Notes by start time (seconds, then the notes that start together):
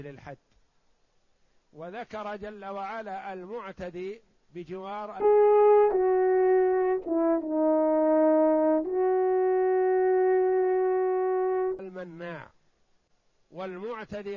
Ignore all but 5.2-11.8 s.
5.20 G#4
5.91 F#4
7.06 E4
7.40 D#4
8.84 F#4